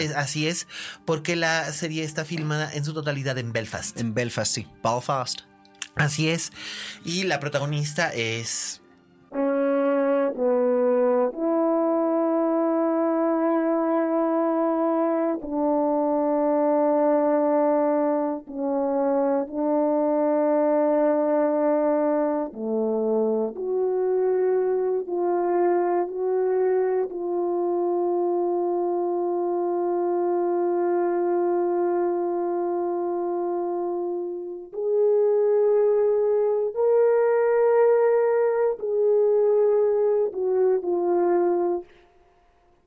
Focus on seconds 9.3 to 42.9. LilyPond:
\new Staff \with { instrumentName = "horn" } { \time 4/4 \tempo 4 = 59 cis'4 b4 e'2~ | e'2 d'2~ | d'4 cis'4 d'2~ | d'4 a4 fis'4. f'8~ |
f'8 fis'4 f'2~ f'8~ | f'1~ | f'4 gis'2 ais'4~ | ais'4 gis'4. fis'8 f'4 | }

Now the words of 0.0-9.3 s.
es- así es, porque la serie está filmada en su totalidad en Belfast. En Belfast, sí. Belfast. Así es. Y la protagonista es.